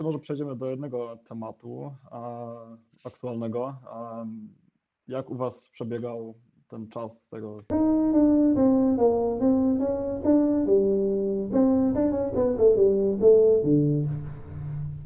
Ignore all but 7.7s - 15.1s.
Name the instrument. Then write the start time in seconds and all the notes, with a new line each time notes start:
tuba
7.70 D#4
8.13 D4
8.55 C4
8.97 A#3
9.39 C4
9.79 C#4
10.24 D4
10.66 G3
11.52 C4
11.94 D4
12.11 C#4
12.35 B3
12.57 A3
12.76 G3
13.20 A3
13.63 D3